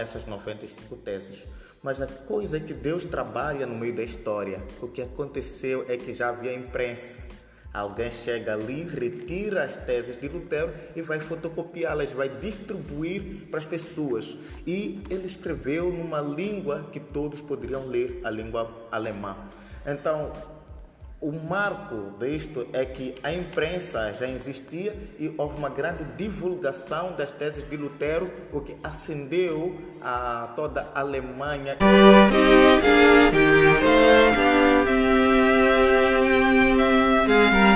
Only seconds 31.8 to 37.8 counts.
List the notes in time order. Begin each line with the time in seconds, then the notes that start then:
31.80 G3 G4 B4 D5
32.28 C4 D#4 G4 D#5
32.81 A#3 D4 G#4 F5
33.31 D#3 D#4 G4 G5
33.79 A3 C5 F5
34.33 B3 D4 G4
34.85 C4 E5
36.23 G5
36.78 E5
37.26 G#3 G#4 F5
37.51 G3 A#4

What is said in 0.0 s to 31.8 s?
essas 95 teses. Mas a coisa é que Deus trabalha no meio da história. O que aconteceu é que já havia imprensa Alguém chega ali, retira as teses de Lutero e vai fotocopiá-las, vai distribuir para as pessoas. E ele escreveu numa língua que todos poderiam ler, a língua alemã. Então, o marco disto é que a imprensa já existia e houve uma grande divulgação das teses de Lutero, o que acendeu a toda a Alemanha